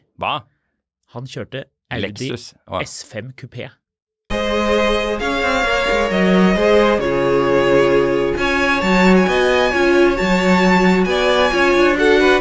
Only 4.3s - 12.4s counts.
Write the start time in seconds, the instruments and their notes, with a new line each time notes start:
4.30 cello G#3, viola G#4, violin C5 D#5
5.19 cello C#4, violin C#5 F5
5.42 cello C4
5.64 cello A#3, viola A#4
5.90 cello G#3
6.10 cello F#3, violin D#5
6.55 cello G#3, viola G#4, violin C5
6.98 cello C#3, viola F4, violin C#5
7.04 violin G#4
8.37 cello C#4, violin C#5 G#5
8.81 cello F#3, viola F#4, violin A5
9.15 violin G#5
9.27 cello B3, violin D#5
9.70 cello C#4, viola F4, violin C#5
10.15 cello F#3, viola F#4, violin A5
11.04 cello B3, violin D5 G#5
11.50 cello C#4, viola F4, violin C#5
11.74 cello D4
11.97 viola F#4, violin A4 F#5
12.19 violin B4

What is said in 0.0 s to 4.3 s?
Hva? han kjørte Audi Lexus. Å, S5 kupé.